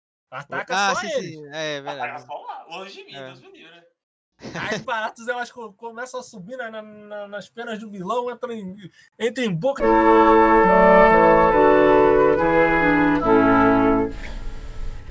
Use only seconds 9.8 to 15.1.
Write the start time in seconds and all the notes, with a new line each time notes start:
9.80 A3 E4 A4 C#5
10.62 F#3 A3 D5
11.09 E3 C#5
11.50 D3 F#4 B4
12.36 E3 E4 G#4
12.79 D4
13.19 A2 C#4 E4 A4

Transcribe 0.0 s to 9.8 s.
Ataca ah, só sim, ele. sim. É, Ataca verdade. só lá. Longe de mim, É. Deus me livre. As baratas elas co- começam a subir na- na- na- nas penas do vilão, entram em, entram em boca,